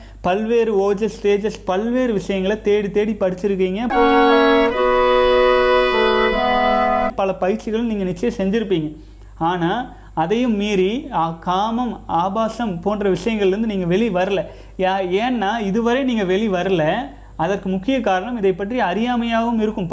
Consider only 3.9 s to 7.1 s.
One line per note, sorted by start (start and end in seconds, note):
3.90 4.74 A#3
3.90 4.70 C#4
3.90 4.69 C#5
3.90 4.30 F#5
4.30 4.70 E5
4.69 5.91 B3
4.69 6.33 F#4
4.69 7.09 B4
4.69 6.31 D#5
5.91 6.30 A3
6.30 7.10 G#3
6.30 7.10 B3
6.30 7.10 E5